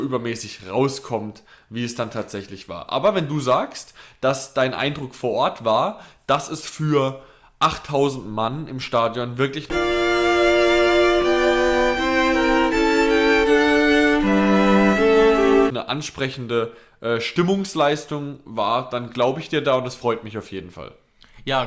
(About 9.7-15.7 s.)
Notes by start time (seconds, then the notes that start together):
9.70 A#3 F4 D5 F5
11.23 B3 G5
11.97 C4 E4 C5
12.34 A#4
12.70 C#4 A4 A5
13.09 G5
13.46 D4 F#5
14.22 G3 B4 E5
14.95 A3 C#4 A4
15.36 G4